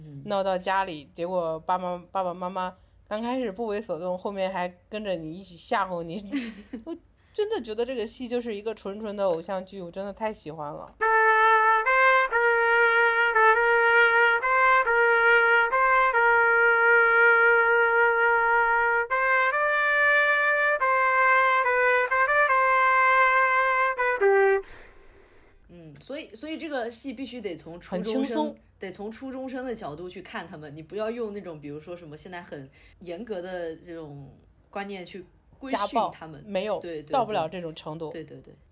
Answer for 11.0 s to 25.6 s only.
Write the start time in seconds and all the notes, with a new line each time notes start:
11.00 A4
11.85 C5
12.31 A#4
13.34 A4
13.54 A#4
14.42 C5
14.85 A#4
15.71 C5
16.13 A#4
19.10 C5
19.52 D5
20.80 C5
21.64 B4
22.10 C5
22.27 D5
22.48 C5
23.97 B4
24.20 G4